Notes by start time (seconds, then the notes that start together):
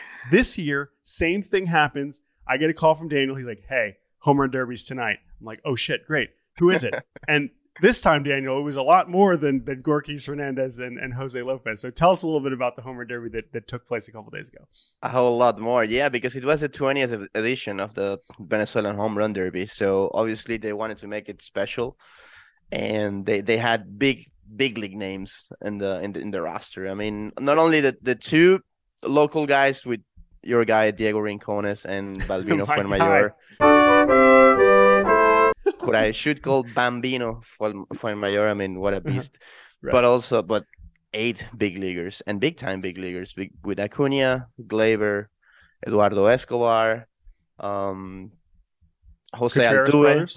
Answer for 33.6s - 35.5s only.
33.60 D4 F#4 A4 D5
33.86 B4
34.07 C4 G4 C5 E5
34.55 G3 B4 D5
35.04 A3 E4 A4 C5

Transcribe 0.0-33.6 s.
This year, same thing happens. I get a call from Daniel. He's like, hey, home run derbies tonight. I'm like, oh shit, great. Who is it? And this time, Daniel, it was a lot more than, than Gorkys Hernandez and, and Jose Lopez. So tell us a little bit about the Homer Derby that, that took place a couple days ago. A whole lot more, yeah, because it was the 20th edition of the Venezuelan Home Run Derby. So obviously they wanted to make it special, and they, they had big big league names in the in the, in the roster. I mean, not only the the two local guys with your guy Diego Rincones and Balbino Fuenmayor,